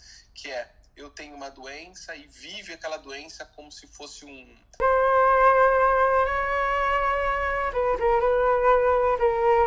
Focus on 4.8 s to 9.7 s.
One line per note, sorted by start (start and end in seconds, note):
4.80 6.25 C5
6.25 7.72 C#5
7.72 7.97 B4
7.99 8.20 A#4
8.20 9.17 B4
9.19 9.67 A#4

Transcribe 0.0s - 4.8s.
que é eu tenho uma doença e vive aquela doença como se fosse um.